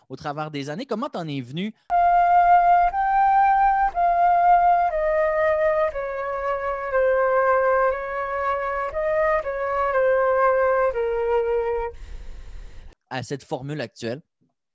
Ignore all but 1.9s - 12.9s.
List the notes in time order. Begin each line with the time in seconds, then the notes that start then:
1.90 F5
2.91 G5
3.94 F5
4.90 D#5
5.92 C#5
6.92 C5
7.90 C#5
8.91 D#5
9.43 C#5
9.92 C5
10.92 A#4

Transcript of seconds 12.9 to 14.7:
à cette formule actuelle?